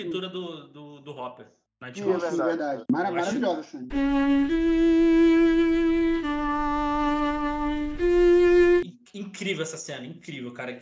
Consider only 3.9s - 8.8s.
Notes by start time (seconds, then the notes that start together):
3.92 C#4
4.49 E4
6.22 D4
7.99 F4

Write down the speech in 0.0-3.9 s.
pintura do, do, do Hopper. Sim, é verdade. verdade. Mara- maravilhosa essa cena.